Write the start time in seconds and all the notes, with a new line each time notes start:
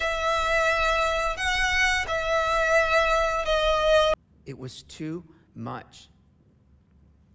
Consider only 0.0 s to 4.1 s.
0.00 E5
1.36 F#5
2.07 E5
3.45 D#5